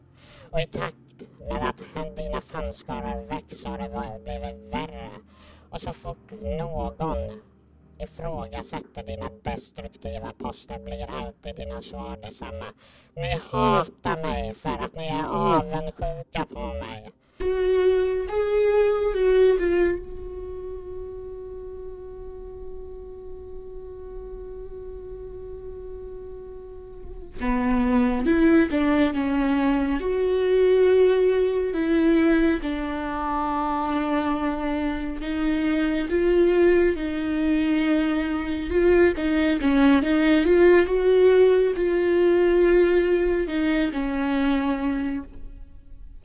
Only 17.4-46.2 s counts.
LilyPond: \new Staff \with { instrumentName = "viola" } { \time 4/4 \tempo 4 = 69 fis'4 gis'4 fis'8 f'8 fis'4~ | fis'1~ | fis'2.~ fis'8 b8~ | b8 e'8 d'8 cis'4 fis'4.~ |
fis'8 e'4 d'2~ d'8~ | d'8 dis'4 f'4 dis'4.~ | dis'8 f'8 dis'8 cis'8 dis'8 f'8 fis'4 | f'2 dis'8 cis'4. | }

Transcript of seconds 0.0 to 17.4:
Och i takt med att dina fanskaror växer har det blivit värre. Och så fort någon ifrågasätter dina destruktiva poster blir alltid dina svar detsamma. Ni hatar mig för att ni är avundsjuka på mig.